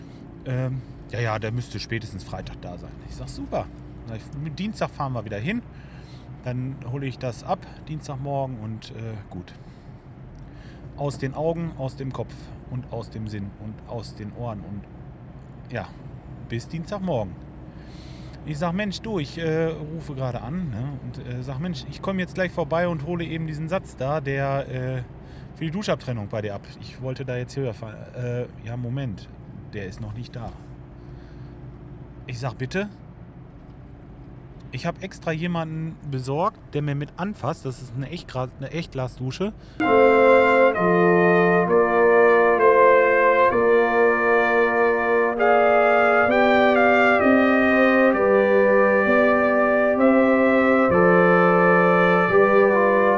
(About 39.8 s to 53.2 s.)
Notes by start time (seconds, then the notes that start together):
39.80 C4 C5 F5
39.86 A3
40.74 F3 F4 A4 D#5
41.66 A#3 A#4 D5
42.56 A3 C5
43.50 A#3 A#4 D5
45.36 G#4 D5 F5
46.26 B3 G4 G5
46.75 F5
47.20 C4 D#5
47.69 C5
48.13 G3 B4 D5
49.05 B3 D5
49.96 C4 C5 E5
50.89 F3 A4 D5
52.28 G3 G4 B4
52.74 F4